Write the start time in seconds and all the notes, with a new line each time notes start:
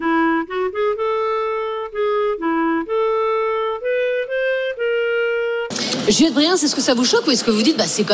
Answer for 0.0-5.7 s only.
0.00 E4
0.47 F#4
0.72 G#4
0.95 A4
1.92 G#4
2.38 E4
2.85 A4
3.81 B4
4.27 C5
4.76 A#4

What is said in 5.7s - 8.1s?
Juliette Briens, est-ce que ça vous choque ou est-ce que vous dites bah, c'est quand